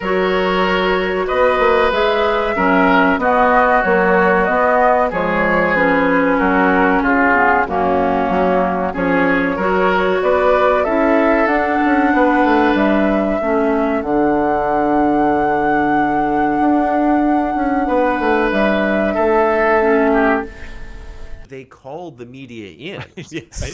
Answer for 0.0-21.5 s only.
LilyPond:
<<
  \new Staff \with { instrumentName = "flute" } { \time 4/4 \tempo 4 = 94 cis''2 dis''4 e''4~ | e''4 dis''4 cis''4 dis''4 | cis''4 b'4 ais'4 gis'4 | fis'2 cis''2 |
d''4 e''4 fis''2 | e''2 fis''2~ | fis''1~ | fis''4 e''2. | }
  \new Staff \with { instrumentName = "oboe" } { \time 4/4 ais'2 b'2 | ais'4 fis'2. | gis'2 fis'4 f'4 | cis'2 gis'4 ais'4 |
b'4 a'2 b'4~ | b'4 a'2.~ | a'1 | b'2 a'4. g'8 | }
  \new Staff \with { instrumentName = "clarinet" } { \time 4/4 fis'2. gis'4 | cis'4 b4 fis4 b4 | gis4 cis'2~ cis'8 b8 | ais2 cis'4 fis'4~ |
fis'4 e'4 d'2~ | d'4 cis'4 d'2~ | d'1~ | d'2. cis'4 | }
  \new Staff \with { instrumentName = "bassoon" } { \time 4/4 fis2 b8 ais8 gis4 | fis4 b4 ais4 b4 | f2 fis4 cis4 | fis,4 fis4 f4 fis4 |
b4 cis'4 d'8 cis'8 b8 a8 | g4 a4 d2~ | d2 d'4. cis'8 | b8 a8 g4 a2 | }
>>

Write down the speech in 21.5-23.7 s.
they called the media in. Right, Yes, right,